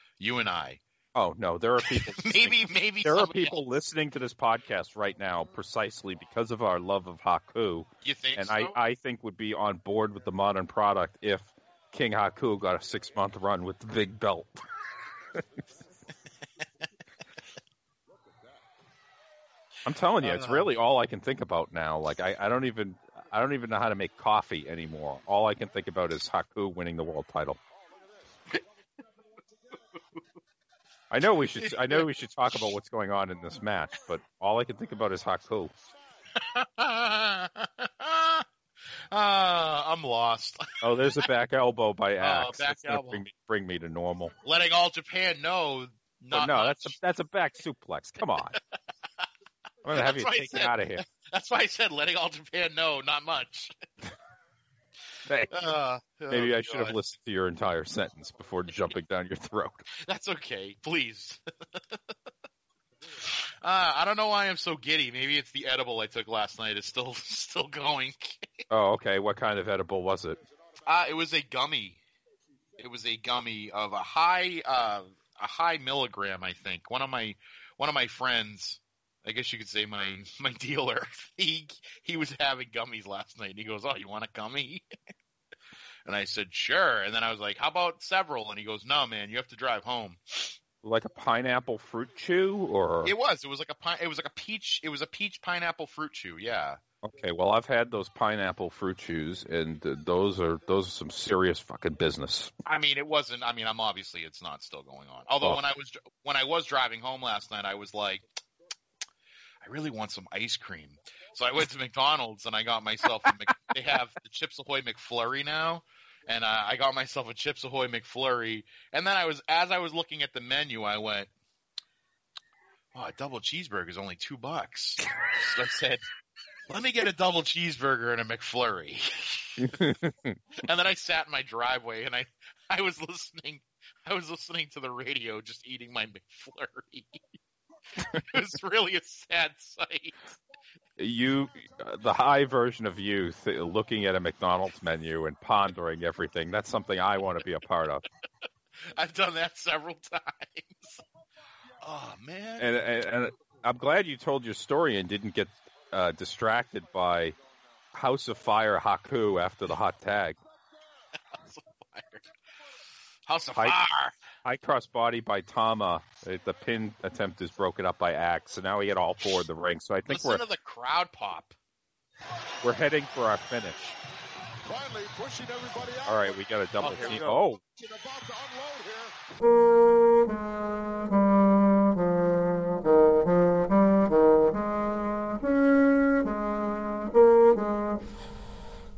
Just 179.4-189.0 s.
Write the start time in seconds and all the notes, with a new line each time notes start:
179.40 A#3
180.26 G#3
181.09 G3
181.95 F3
182.83 D#3
183.25 F3
183.68 G3
184.09 D#3
184.52 G#3
185.42 C#4
186.24 G#3
187.13 A#3
187.55 G#3